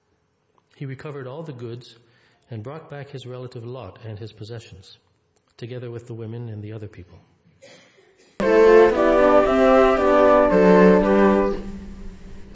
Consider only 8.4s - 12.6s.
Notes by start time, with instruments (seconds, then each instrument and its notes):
8.40 cello A3, horn E4, viola A4, flute C5
8.65 horn F4
8.90 cello B3, horn E4, viola G4, flute D5
9.19 horn D4
9.45 cello C4, horn C4, flute E5
9.96 cello B3, horn D4, flute D5
10.49 cello F#3, viola A4, flute C5
11.00 cello G3, viola G4, flute B4